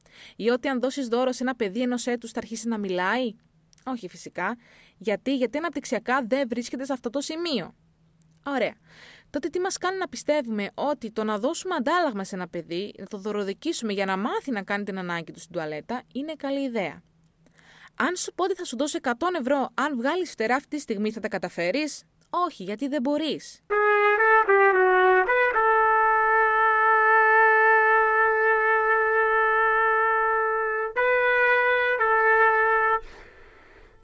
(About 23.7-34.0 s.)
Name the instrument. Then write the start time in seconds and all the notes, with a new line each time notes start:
trumpet
23.70 G#4
24.18 A4
24.47 G4
24.73 F#4
25.27 B4
25.54 A4
30.95 B4
31.99 A4